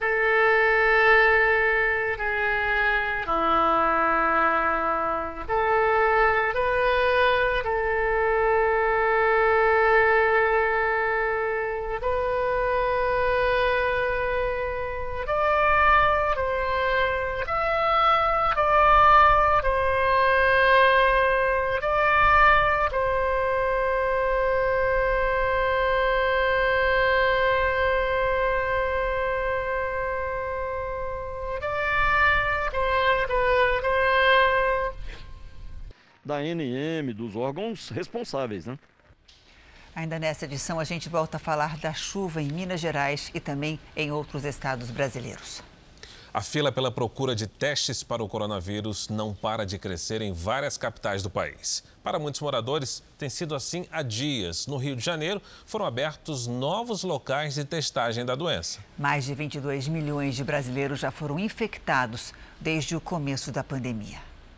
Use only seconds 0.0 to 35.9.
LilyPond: \new Staff \with { instrumentName = "oboe" } { \time 4/4 \tempo 4 = 55 a'2 gis'4 e'4~ | e'4 a'4 b'4 a'4~ | a'2. b'4~ | b'2 d''4 c''4 |
e''4 d''4 c''2 | d''4 c''2.~ | c''1~ | c''4 d''4 c''8 b'8 c''4 | }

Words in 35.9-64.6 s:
da NM, dos órgãos responsáveis, né? Ainda nessa edição, a gente volta a falar da chuva em Minas Gerais e também em outros estados brasileiros. A fila pela procura de testes para o coronavírus não para de crescer em várias capitais do país. Para muitos moradores, tem sido assim há dias. No Rio de Janeiro, foram abertos novos locais de testagem da doença. Mais de 22 milhões de brasileiros já foram infectados desde o começo da pandemia.